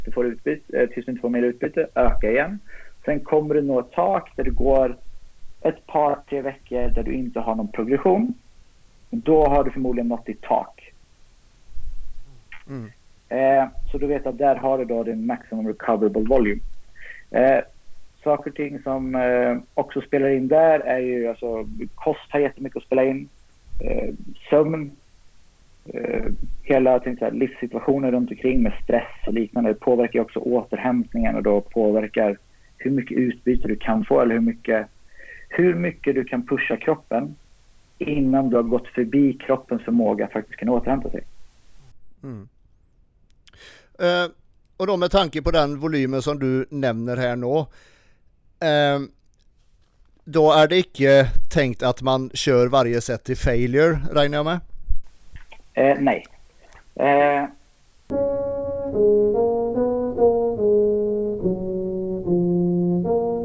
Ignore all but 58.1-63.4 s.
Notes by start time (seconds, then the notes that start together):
58.10 C#4
58.93 G#3
59.33 A#3
59.74 B3
60.17 A#3
60.56 G#3
61.42 F#3
62.25 F3
63.04 A#3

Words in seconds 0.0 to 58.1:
du, får utbyte, eh, tills du inte får mer utbyte, öka igen. Sen kommer du nå ett tak där du går ett par, tre veckor där du inte har någon progression. Då har du förmodligen nått ditt tak. Mm. Eh, så du vet att där har du då din maximum recoverable volume. Eh, saker och ting som eh, också spelar in där är ju alltså kost har jättemycket att spela in. Eh, sömn. Eh, hela tänkte livssituationen runt omkring med stress och liknande påverkar också återhämtningen och då påverkar hur mycket utbyte du kan få eller hur mycket, hur mycket du kan pusha kroppen innan du har gått förbi kroppens förmåga att faktiskt kunna återhämta sig. Mm. Eh, och då med tanke på den volymen som du nämner här nu. Eh, då är det icke tänkt att man kör varje set till failure, räknar jag med? Eh, nej. Eh,